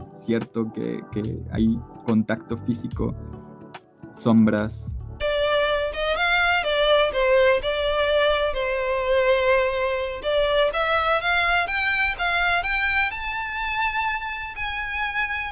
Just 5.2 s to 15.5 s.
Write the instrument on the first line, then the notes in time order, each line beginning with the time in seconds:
violin
5.20 D5
5.93 D#5
6.16 F5
6.63 D5
7.12 C5
7.62 D5
8.53 C5
10.22 D5
10.73 E5
11.21 F5
11.67 G5
12.18 F5
12.63 G5
13.10 A5
14.55 G#5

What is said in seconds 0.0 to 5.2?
cierto que, que hay contacto físico, sombras,